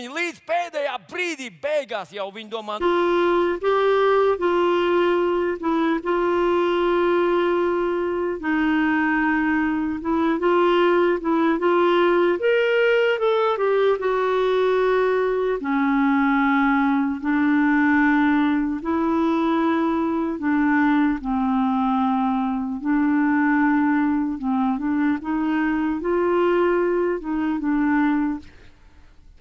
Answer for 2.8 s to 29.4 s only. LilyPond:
\new Staff \with { instrumentName = "clarinet" } { \time 4/4 \tempo 4 = 75 f'4 g'4 f'4. e'8 | f'2. dis'4~ | dis'4 e'8 f'4 e'8 f'4 | ais'4 a'8 g'8 fis'2 |
cis'2 d'2 | e'2 d'4 c'4~ | c'4 d'2 c'8 d'8 | dis'4 f'4. dis'8 d'4 | }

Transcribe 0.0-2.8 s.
viņu līdz pēdējā brīdī, beigās jau viņi domā,